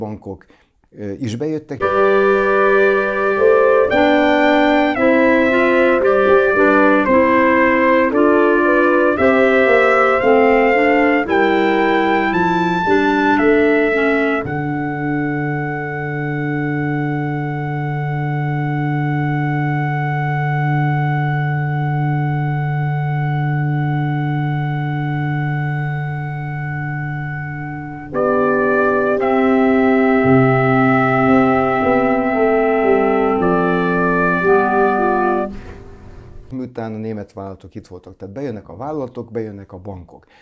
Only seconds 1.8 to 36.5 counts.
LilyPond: <<
  \new Staff \with { instrumentName = "trumpet" } { \time 4/4 \tempo 4 = 57 d''2 g''4 e''4 | d''4 c''4 d''4 e''4 | f''4 g''4 a''4 e''4 | fis''1~ |
fis''1~ | fis''1~ | fis''4 d''4 e''2~ | e''2 d''2 | }
  \new Staff \with { instrumentName = "horn" } { \time 4/4 b'4. c''8 d''4 c''4~ | c''8 b'8 c''4 a'8 b'8 c''4~ | c''4 ais'4 a'2~ | a'1~ |
a'1~ | a'1~ | a'4 g'2.~ | g'4 a'2 g'8 f'8 | }
  \new Staff \with { instrumentName = "clarinet" } { \time 4/4 g'2 d'4 e'8 f'8 | g'8 d'8 e'4 f'4 g'4 | c'8 d'8 e'4. d'4 cis'8 | d'1~ |
d'1~ | d'1~ | d'2 c'2~ | c'2. b4 | }
  \new Staff \with { instrumentName = "tuba" } { \time 4/4 g4. a8 b4 c'4 | g16 g'16 g8 c'4 d'4 c'8 ais8 | a4 g4 f8 g8 a4 | d1~ |
d1~ | d1~ | d4 b4 c'4 c4 | c'8 b8 a8 g8 f4 g4 | }
>>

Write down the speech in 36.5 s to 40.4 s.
miután a német vállalatok itt voltak. Tehát bejönnek a vállalatok, bejönnek a bankok.